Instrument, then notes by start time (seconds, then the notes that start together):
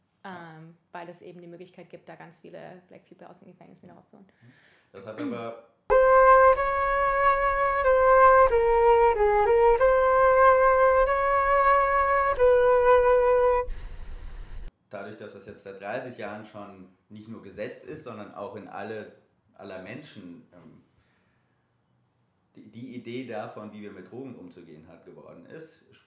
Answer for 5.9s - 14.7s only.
flute
5.90 C5
6.56 C#5
7.84 C5
8.50 A#4
9.14 G#4
9.45 A#4
9.79 C5
11.06 C#5
12.37 B4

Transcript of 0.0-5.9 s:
ähm, weil es eben die Möglichkeit gibt, da ganz viele Black People aus den Gefängnissen wieder rauszuholen. Das hat aber